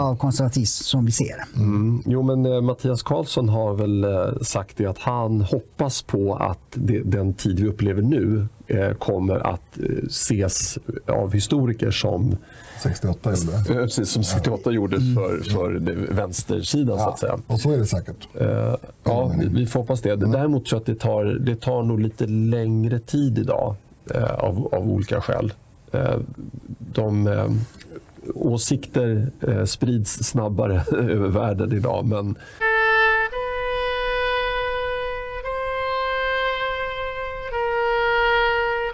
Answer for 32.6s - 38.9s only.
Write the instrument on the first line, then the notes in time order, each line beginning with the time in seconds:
oboe
32.60 A4
33.32 B4
35.43 C5
37.51 A#4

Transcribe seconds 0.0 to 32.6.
av konservatism som vi ser. Mm. Jo men eh, Mattias Karlsson har väl eh, sagt det att han hoppas på att det, den tid vi upplever nu eh, kommer att eh, ses av historiker som 68 gjorde. Eh, precis, som 68 gjorde mm. för, för vänstersidan ja, så att säga. Och så är det säkert. Uh, ja, vi, vi, får hoppas det. Mm. Däremot tror jag att det tar, det tar nog lite längre tid idag uh, av, av olika skäl. Uh, de åsikter sprids snabbare över världen idag men